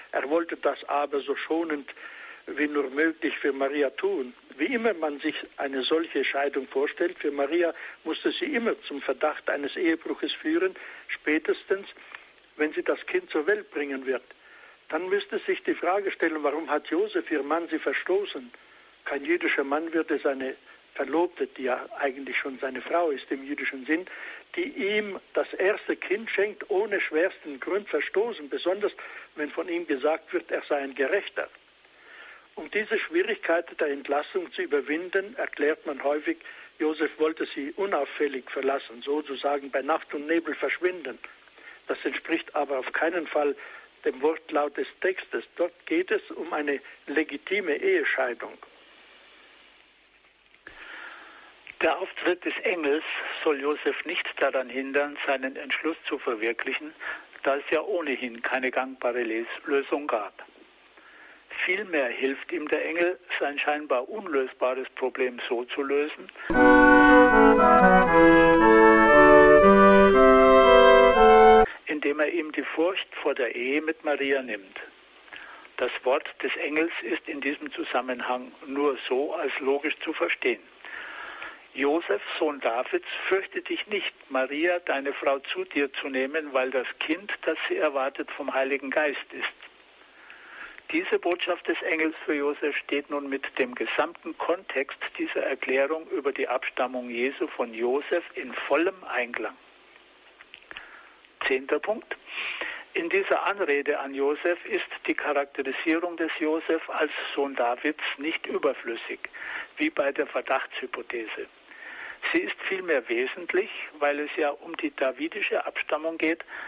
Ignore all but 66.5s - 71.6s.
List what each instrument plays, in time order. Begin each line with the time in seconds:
66.50 bassoon B2, clarinet D4, oboe F#4, flute B4
67.06 bassoon B3
67.30 bassoon A3, clarinet C#4
67.56 bassoon G#3, clarinet B3, oboe E4
67.79 bassoon F#3, oboe F#4
68.05 bassoon E3, clarinet E4, oboe G#4
68.58 bassoon A3, oboe A4, flute C#5
69.06 bassoon D3, clarinet F#4, flute D5
69.59 bassoon G3, clarinet G4, oboe B4
70.12 bassoon C4, oboe C5, flute E5
70.62 bassoon B3
71.13 bassoon A3, clarinet A4, flute F#5